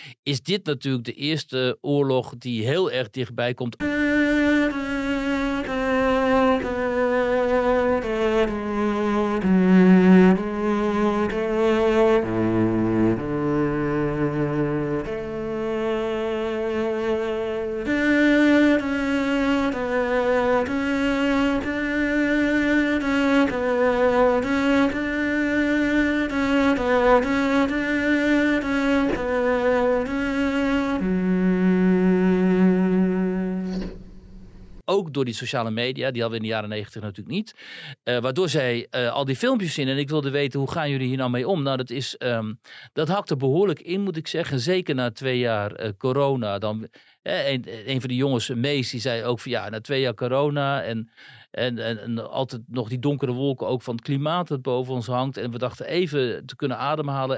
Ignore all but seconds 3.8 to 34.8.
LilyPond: \new Staff \with { instrumentName = "cello" } { \time 4/4 \tempo 4 = 64 d'4 cis'4 c'4 b4~ | b8 a8 gis4 fis4 gis4 | a4 a,4 d2 | a2. d'4 |
cis'4 b4 cis'4 d'4~ | d'8 cis'8 b4 cis'8 d'4. | cis'8 b8 cis'8 d'4 cis'8 b4 | cis'4 fis2. | }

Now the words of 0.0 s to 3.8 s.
is dit natuurlijk de eerste oorlog die heel erg dichtbij komt.